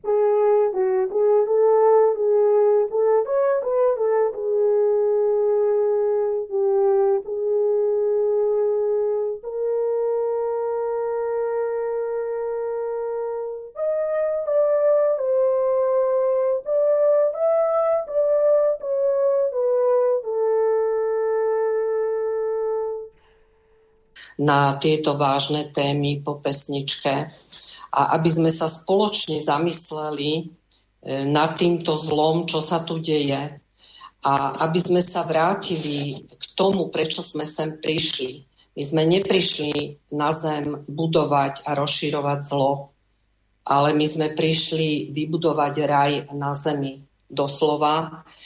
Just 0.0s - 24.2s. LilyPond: \new Staff \with { instrumentName = "horn" } { \time 4/4 \tempo 4 = 83 gis'4 fis'8 gis'8 a'4 gis'4 | a'8 cis''8 b'8 a'8 gis'2~ | gis'4 g'4 gis'2~ | gis'4 ais'2.~ |
ais'2. dis''4 | d''4 c''2 d''4 | e''4 d''4 cis''4 b'4 | a'1 | }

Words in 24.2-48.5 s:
na tieto vážne témy po pesničke a aby sme sa spoločne zamysleli nad týmto zlom, čo sa tu deje a aby sme sa vrátili k tomu, prečo sme sem prišli. My sme neprišli na zem budovať a rozširovať zlo, ale my sme prišli vybudovať raj na zemi doslova.